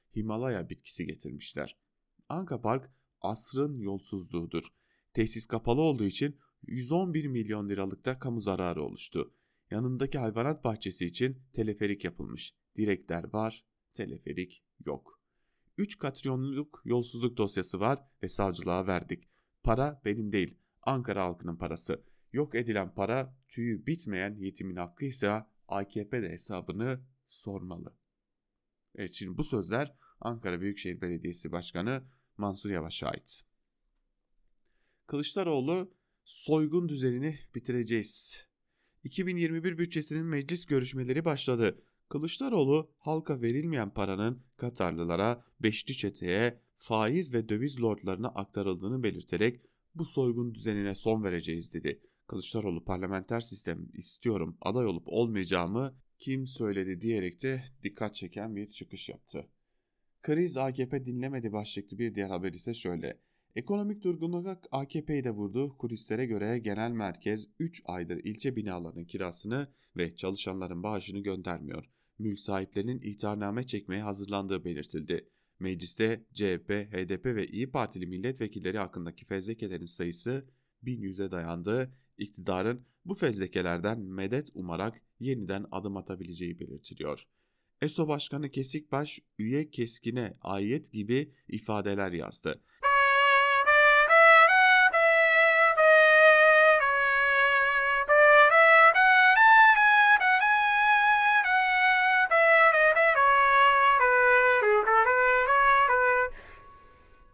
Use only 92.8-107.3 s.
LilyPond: \new Staff \with { instrumentName = "trumpet" } { \time 4/4 \tempo 4 = 142 cis''2 d''4 e''4 | fis''4 e''2 dis''4~ | dis''4. cis''2~ cis''8~ | cis''8 d''4 e''4 fis''4 a''8~ |
a''8 gis''4 fis''8 gis''2~ | gis''8 fis''2 e''4 dis''8 | e''8 cis''2 b'4. | gis'8 a'8 b'4 cis''4 b'4 | }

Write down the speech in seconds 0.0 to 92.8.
Himalaya bitkisi getirmişler. Anka Park asrın yolsuzluğudur. Tesis kapalı olduğu için 111 milyon liralık da kamu zararı oluştu. Yanındaki hayvanat bahçesi için teleferik yapılmış. Direkler var, teleferik yok. 3 katrilyonluk yolsuzluk dosyası var ve savcılığa verdik. Para benim değil, Ankara halkının parası. Yok edilen para tüyü bitmeyen yetimin hakkıysa AKP de hesabını sormalı. Evet şimdi bu sözler Ankara Büyükşehir Belediyesi Başkanı Mansur Yavaş'a ait. Kılıçdaroğlu soygun düzenini bitireceğiz. 2021 bütçesinin meclis görüşmeleri başladı. Kılıçdaroğlu halka verilmeyen paranın Katarlılara, Beşli Çete'ye, faiz ve döviz lordlarına aktarıldığını belirterek bu soygun düzenine son vereceğiz dedi. Kılıçdaroğlu parlamenter sistem istiyorum aday olup olmayacağımı kim söyledi diyerek de dikkat çeken bir çıkış yaptı. Kriz AKP dinlemedi başlıklı bir diğer haber ise şöyle. Ekonomik durgunluk AKP'yi de vurdu. Kulislere göre genel merkez 3 aydır ilçe binalarının kirasını ve çalışanların bağışını göndermiyor. Mülk sahiplerinin ihtarname çekmeye hazırlandığı belirtildi. Mecliste CHP, HDP ve İyi Partili milletvekilleri hakkındaki fezlekelerin sayısı 1100'e dayandı. İktidarın bu fezlekelerden medet umarak yeniden adım atabileceği belirtiliyor. ESO Başkanı Kesikbaş üye keskine ayet gibi ifadeler yazdı.